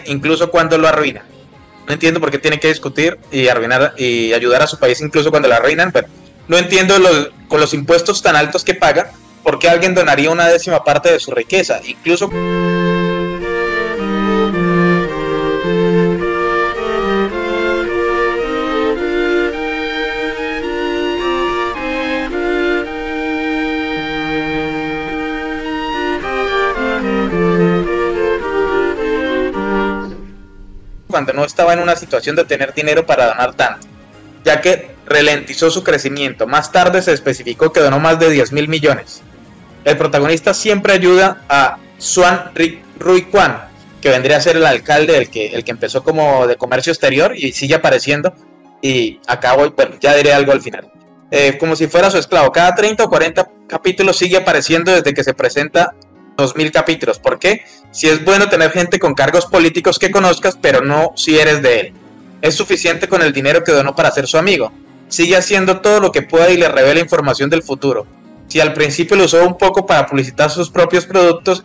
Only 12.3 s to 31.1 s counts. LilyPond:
<<
  \new Staff \with { instrumentName = "oboe" } { \time 4/4 \tempo 4 = 108 c''2 d''4 dis''4 | d''4 c''2 d''4 | dis''4 f''4 d''4 dis''4 | f''4 g''4. gis''8 ais''4~ |
ais''4 gis''4 f''4 g''4~ | g''1 | ais''4 g''4 f''8 dis''8 d''8 dis''8 | d''8 c''8 ais'4 c''4 ais'4 | }
  \new Staff \with { instrumentName = "viola" } { \time 4/4 a'2 ais'4. a'8 | ais'2 a'4 ais'4~ | ais'4 c''4 ais'4. a'8 | ais'1 |
d''4 c''4 ais'2~ | ais'1~ | ais'4 dis''8 d''8 c''8 ais'8 a'4 | ais'8 a'8 g'4 a'8 fis'8 g'4 | }
  \new Staff \with { instrumentName = "viola" } { \time 4/4 f'2. dis'4 | f'4 g'4 f'2 | g'4 f'2 dis'4 | f'4 dis'2 f'4~ |
f'4 dis'4 f'4 dis'4~ | dis'1~ | dis'8 f'8 g'4 c'4 f'4~ | f'4 g'8 f'8 dis'4 d'4 | }
  \new Staff \with { instrumentName = "cello" } { \time 4/4 f2 ais8 a8 g4 | f4 dis4 f4 ais4 | a8 g8 a4 ais4 c'4 | d'4 dis'2 d'4 |
c'8 ais8 c'4 d'4 dis'4~ | dis'4 dis2 dis'4~ | dis'8 d'8 c'8 ais8 a8 g8 f4 | ais4 dis'8 d'8 c'4 g4 | }
>>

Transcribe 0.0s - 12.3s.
incluso cuando lo arruina. No entiendo por qué tiene que discutir y arruinar y ayudar a su país incluso cuando lo arruinan, pero no entiendo los- con los impuestos tan altos que paga, por qué alguien donaría una décima parte de su riqueza, incluso